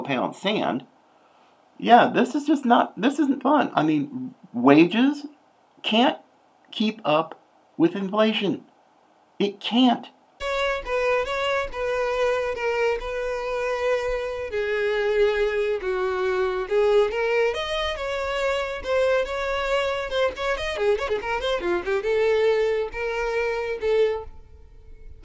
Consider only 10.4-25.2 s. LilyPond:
\new Staff \with { instrumentName = "violin" } { \time 4/4 \tempo 4 = 139 cis''4 b'4 cis''4 b'4~ | b'4 ais'4 b'2~ | b'4. gis'2~ gis'8~ | gis'8 fis'2 gis'4 ais'8~ |
ais'8 dis''4 cis''2 c''8~ | c''8 cis''2 c''8 cis''8 dis''8 | gis'8 cis''16 gis'16 ais'8 c''8 f'8 g'8 a'4~ | a'4 ais'2 a'4 | }